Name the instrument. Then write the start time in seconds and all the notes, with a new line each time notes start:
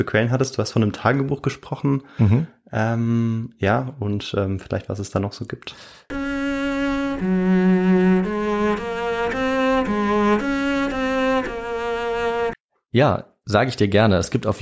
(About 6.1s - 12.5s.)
cello
6.10 C#4
7.20 F#3
8.24 G#3
8.77 A#3
9.32 C4
9.86 G#3
10.40 C#4
10.90 C4
11.46 A#3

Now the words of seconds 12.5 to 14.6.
Ja, sage ich dir gerne. Es gibt auf